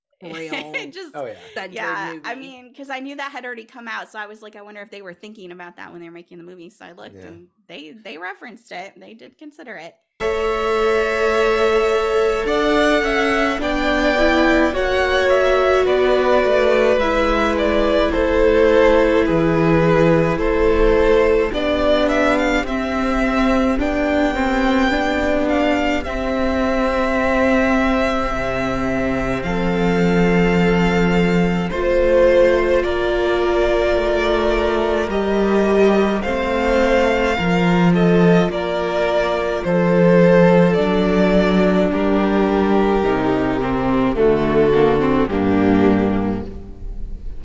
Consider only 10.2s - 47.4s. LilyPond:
<<
  \new Staff \with { instrumentName = "violin" } { \time 4/4 \tempo 4 = 53 e''2 fis''4 g''4 | fis''8 e''8 d''4 e''8 d''8 c''4 | b'4 c''4 d''8 e''16 f''16 e''4 | g''4. f''8 e''2~ |
e''4 f''2 c''4 | d''2 dis''4 f''4~ | f''8 dis''8 d''4 c''4 d''4 | ais'2 a'4 g'4 | }
  \new Staff \with { instrumentName = "violin" } { \time 4/4 cis''2 d''8 e''8 d''4 | cis''4 b'2 a'4 | gis'4 a'4 g'2~ | g'1~ |
g'4 a'2 c''4 | ais'2. c''4 | ais'8 a'8 ais'4 a'2 | g'2 fis'4 d'4 | }
  \new Staff \with { instrumentName = "viola" } { \time 4/4 a'2. d'8 e'8 | fis'2 e'2~ | e'2 d'4 c'4 | d'8 c'8 d'4 c'2~ |
c'2. f'4~ | f'2 g'4 c'4 | f'2. d'4~ | d'4 dis'8 c'8 a8 ais16 c'16 ais4 | }
  \new Staff \with { instrumentName = "cello" } { \time 4/4 a2 d'8 cis'8 b4 | ais4 b8 a8 gis4 a4 | e4 a4 b4 c'4 | b2 c'2 |
c4 f2 a4 | ais4 a4 g4 a4 | f4 ais4 f4 fis4 | g4 c4 d4 g,4 | }
>>